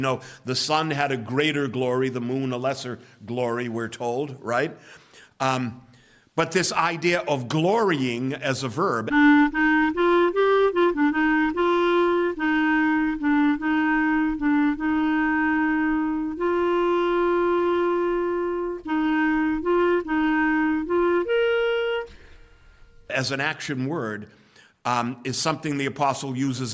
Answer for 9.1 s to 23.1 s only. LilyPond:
\new Staff \with { instrumentName = "clarinet" } { \time 4/4 \tempo 4 = 148 d'4 dis'4 f'4 g'4 | f'8 d'8 dis'4 f'2 | dis'2 d'4 dis'4~ | dis'4 d'4 dis'2~ |
dis'2 f'2~ | f'1 | dis'2 f'4 dis'4~ | dis'4 f'4 ais'2 | }